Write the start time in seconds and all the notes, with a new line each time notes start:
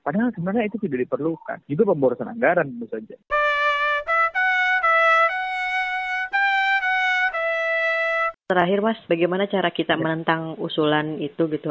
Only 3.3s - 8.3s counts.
3.30 D5
4.07 E5
4.34 F#5
4.82 E5
5.28 F#5
6.32 G5
6.81 F#5
7.32 E5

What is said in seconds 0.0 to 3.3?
Padahal sebenarnya itu tidak diperlukan. Juga pemborosan anggaran tentu saja.